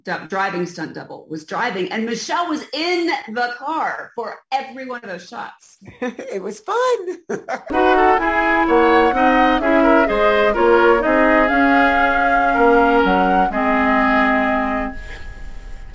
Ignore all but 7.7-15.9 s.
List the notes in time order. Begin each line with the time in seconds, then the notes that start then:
7.70 D#4 F#4 B4 F#5
7.96 A4
8.17 E4 G#4 G#5
8.67 A#3 C#5 F#5
9.12 C4 D#4 D#5
9.59 C#4 E4 G#4 E5
9.83 A#4
10.05 G#3 G#4 C5 D#5
10.53 A#3 F4 A#4 C#5
10.98 D#4 G#4 D#5
11.05 C4
11.47 C#4 F5
12.53 A#3 A#4
13.04 F#3 F#5
13.49 G#3 C4 G#4 D#5